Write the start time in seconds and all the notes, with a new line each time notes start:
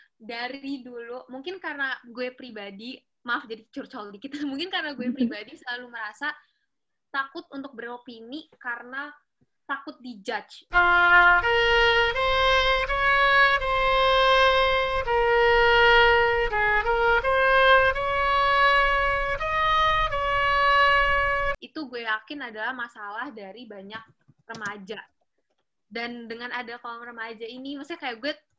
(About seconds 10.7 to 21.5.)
10.72 F4
11.42 A#4
12.14 C5
12.88 C#5
13.59 C5
15.05 A#4
16.51 G#4
16.84 A#4
17.23 C5
17.94 C#5
19.39 D#5
20.10 C#5